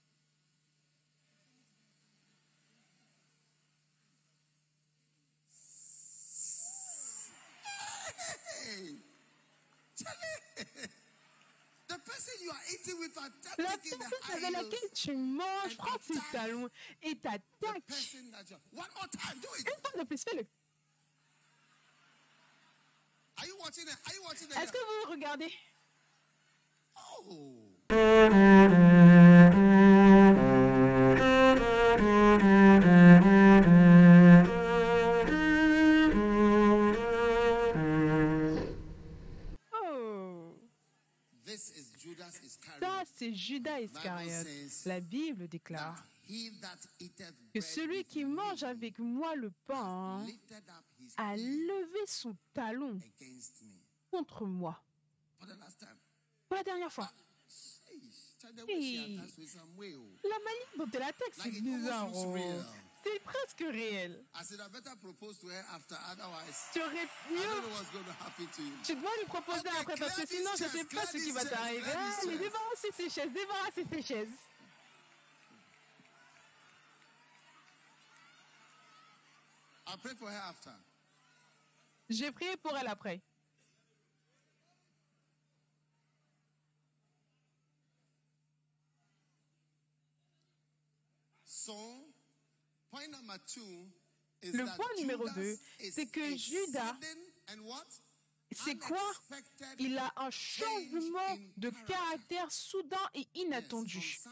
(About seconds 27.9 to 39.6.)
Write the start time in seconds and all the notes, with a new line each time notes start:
27.90 A3
28.31 G3
28.70 F3
29.53 G3
30.35 C3
31.18 C4
31.57 A#3
31.99 G#3
32.40 G3
32.83 F3
33.22 G3
33.64 F3
34.45 A#3
35.28 D#4
36.12 G#3
36.94 A#3
37.74 D#3